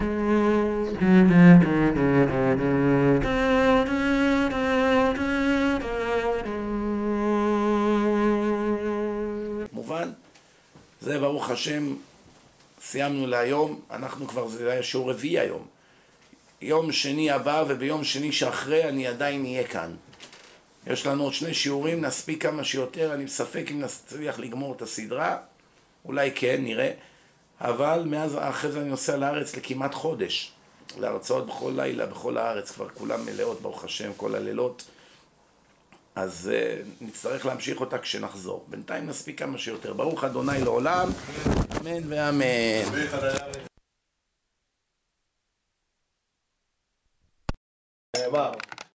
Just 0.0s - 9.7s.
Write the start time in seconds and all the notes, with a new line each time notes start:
0.00 G#3
1.00 F#3
1.29 F3
1.63 D#3
1.96 C#3
2.29 C3
2.57 C#3
3.23 C4
3.87 C#4
4.51 C4
5.16 C#4
5.80 A#3
6.44 G#3